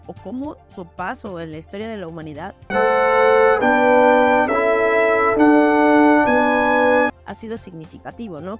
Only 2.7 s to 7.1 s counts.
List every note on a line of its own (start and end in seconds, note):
2.70 3.61 A3
2.70 3.60 A4
2.70 3.57 C5
2.70 3.58 F#5
3.57 4.46 B3
3.57 4.49 D4
3.57 4.45 B4
3.57 4.47 G5
4.46 5.34 C#4
4.46 6.23 A4
4.46 5.36 E5
4.53 5.36 E4
5.35 6.24 D4
5.35 7.10 D4
5.35 6.26 F#5
6.23 7.10 B3
6.23 7.10 B4
6.23 7.10 G#5